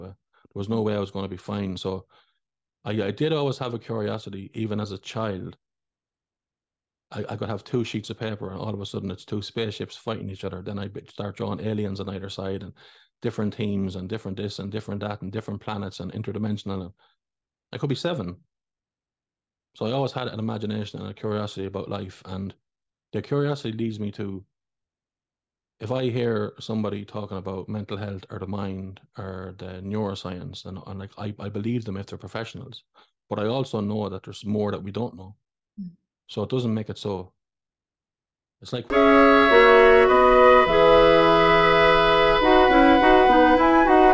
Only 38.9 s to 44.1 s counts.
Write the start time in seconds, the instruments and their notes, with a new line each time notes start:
38.90 bassoon C#4, clarinet G#4, oboe C#5, flute E5
39.50 bassoon A#3, clarinet F#4
40.07 bassoon B3, oboe B4, flute D#5
40.65 bassoon E3, clarinet G#4, flute E5
42.40 bassoon D#4, clarinet F#4, flute F#5
42.69 bassoon C#4, clarinet E4
43.00 bassoon D#4, clarinet F#4
43.27 bassoon B3, clarinet D#4
43.56 clarinet E4, bassoon E4, flute G#5
43.84 bassoon D#4, clarinet F#4, flute F#5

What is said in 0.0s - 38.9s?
way. There was no way I was going to be fine. So I, I did always have a curiosity, even as a child. I, I could have two sheets of paper and all of a sudden it's two spaceships fighting each other. Then I start drawing aliens on either side and different teams and different this and different that and different planets and interdimensional. I could be seven. So I always had an imagination and a curiosity about life. And the curiosity leads me to if I hear somebody talking about mental health or the mind or the neuroscience, and, and like I, I believe them if they're professionals, but I also know that there's more that we don't know. So it doesn't make it so. It's like